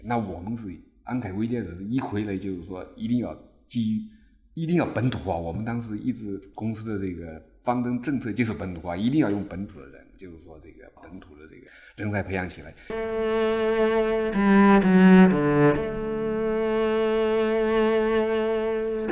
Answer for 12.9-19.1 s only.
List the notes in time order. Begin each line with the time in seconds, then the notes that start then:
12.90 A3
14.34 G3
14.83 F#3
15.31 D3
15.75 A3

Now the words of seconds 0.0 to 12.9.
那我们是安凯微电子，是一回来就是说一定要基于一定要本土化。我们当时一直公司的这个方针政策就是本土化，一定要用本土的人。就是说，这个本土的这个人才培养起来，